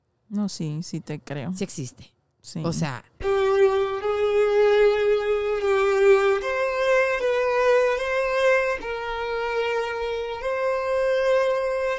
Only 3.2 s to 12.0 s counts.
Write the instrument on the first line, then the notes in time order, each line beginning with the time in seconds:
violin
3.22 G4
4.01 G#4
5.61 G4
6.41 C5
7.20 B4
7.98 C5
8.81 A#4
10.41 C5